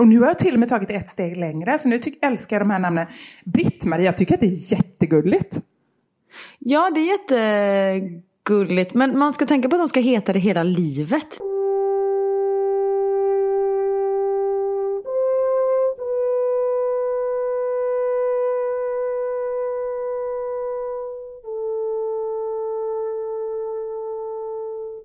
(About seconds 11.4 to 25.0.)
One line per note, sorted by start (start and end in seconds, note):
11.40 15.04 G4
15.05 15.96 C5
15.98 21.43 B4
21.43 25.05 A4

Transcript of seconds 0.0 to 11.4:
Och nu har jag till och med tagit ett steg längre. Så nu tyck, älskar jag de här namnen. Britt-Marie, jag tycker att det är jättegulligt. Ja, det är jättegulligt. Men man ska tänka på att de ska heta det hela livet.